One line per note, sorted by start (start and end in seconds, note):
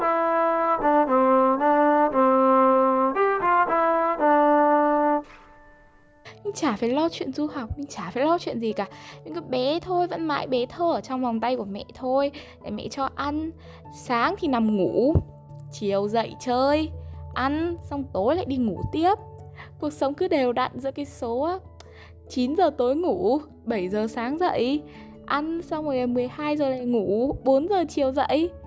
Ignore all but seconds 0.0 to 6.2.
0.00 0.78 E4
0.81 1.07 D4
1.07 1.59 C4
1.59 2.11 D4
2.11 3.14 C4
3.14 3.41 G4
3.41 3.67 F4
3.68 4.19 E4
4.19 5.23 D4